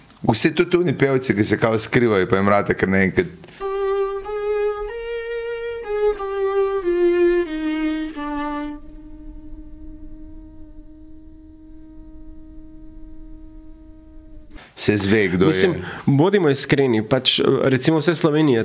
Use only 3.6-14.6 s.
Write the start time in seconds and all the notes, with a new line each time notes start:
3.60 G4
4.24 G#4
4.88 A#4
5.84 G#4
6.18 G4
6.83 F4
7.46 D#4
8.15 D4
8.76 D#4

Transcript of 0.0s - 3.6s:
Vsi tudi oni pevci, ki se kao skrivajo, pa jim rade, ker naenkrat